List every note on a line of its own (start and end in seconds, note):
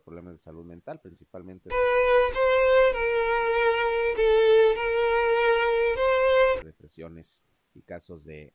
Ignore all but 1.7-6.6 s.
1.70 2.31 B4
2.34 2.92 C5
2.92 4.15 A#4
4.16 4.75 A4
4.75 5.96 A#4
5.96 6.57 C5